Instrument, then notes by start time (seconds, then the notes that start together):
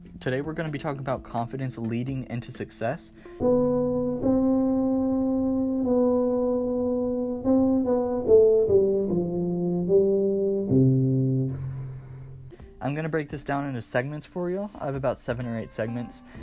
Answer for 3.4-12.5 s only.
tuba
3.40 B3
4.22 C4
5.84 B3
7.44 C4
7.84 B3
8.27 A3
8.68 G3
9.09 F3
9.87 G3
10.69 C3